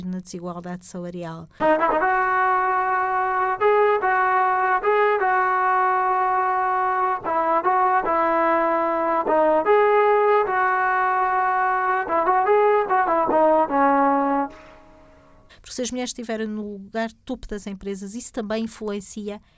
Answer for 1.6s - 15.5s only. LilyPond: \new Staff \with { instrumentName = "trombone" } { \time 4/4 \tempo 4 = 149 dis'8 e'16 dis'16 fis'2.~ | fis'4 gis'4 fis'2 | gis'4 fis'2.~ | fis'2 e'4 fis'4 |
e'2. dis'4 | gis'2 fis'2~ | fis'2 e'8 fis'8 gis'4 | fis'8 e'8 dis'4 cis'2 | }